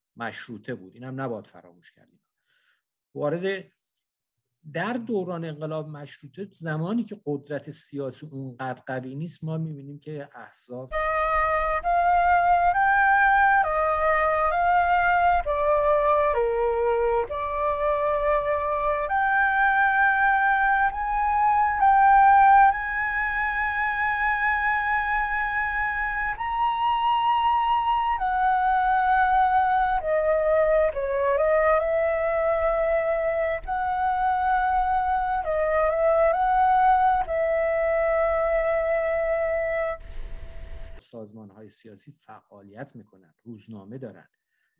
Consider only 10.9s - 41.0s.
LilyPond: \new Staff \with { instrumentName = "flute" } { \time 4/4 \tempo 4 = 66 dis''4 f''4 g''4 dis''4 | f''4 d''4 ais'4 d''4~ | d''4 g''2 gis''4 | g''4 gis''2.~ |
gis''4 ais''2 fis''4~ | fis''4 dis''4 cis''8 dis''8 e''4~ | e''4 fis''2 dis''8 e''8 | fis''4 e''2. | }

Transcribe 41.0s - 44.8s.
سازمان های سیاسی فعالیت می‌کنن روزنامه دارن